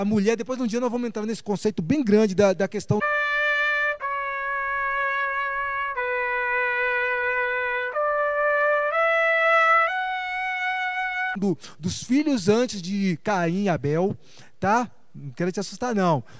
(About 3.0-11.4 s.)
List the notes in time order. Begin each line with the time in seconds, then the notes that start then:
3.00 D5
4.00 C#5
5.95 B4
7.93 D5
8.91 E5
9.87 F#5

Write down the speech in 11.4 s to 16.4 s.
do, dos filhos antes de Caim e Abel, tá? Não quero te assustar, não.